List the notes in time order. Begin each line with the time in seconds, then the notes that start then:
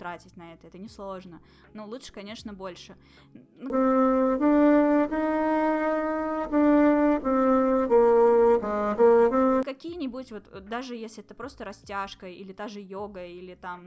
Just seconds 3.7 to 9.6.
3.70 C4
4.38 D4
5.09 D#4
6.50 D4
7.23 C4
7.89 A#3
8.61 G#3
8.96 A#3
9.30 C4